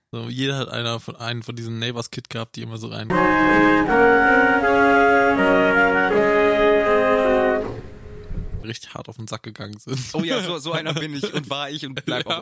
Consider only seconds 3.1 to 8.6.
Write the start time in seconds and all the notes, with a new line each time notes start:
3.10 F#3 D#4 C5 G#5
3.52 G#3
3.86 A#3 C#4 A#4 F#5
4.24 C4
4.60 C#4 G#4 F5
5.35 F#3 A#4 D#5
5.74 F5
5.93 F#5
6.10 G#3 G#4 D#5
6.85 C4
7.24 F#4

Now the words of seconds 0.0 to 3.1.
So, jeder hat einer von, einen von diesen Neighbors Kid gehabt, die immer so rein